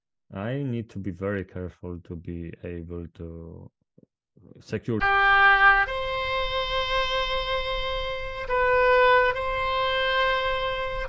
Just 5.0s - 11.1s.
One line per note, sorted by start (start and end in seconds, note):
5.00 5.87 G4
5.87 8.47 C5
8.48 9.34 B4
9.34 11.08 C5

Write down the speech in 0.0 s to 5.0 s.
i need to be very careful to be able to secure